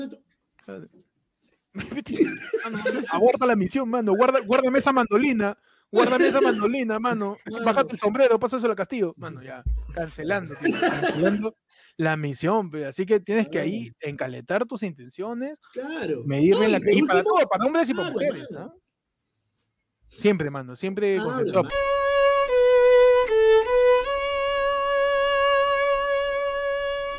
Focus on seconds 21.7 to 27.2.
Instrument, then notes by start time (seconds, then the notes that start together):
violin
21.70 C#5
22.48 B4
23.28 A4
23.65 B4
24.04 C#5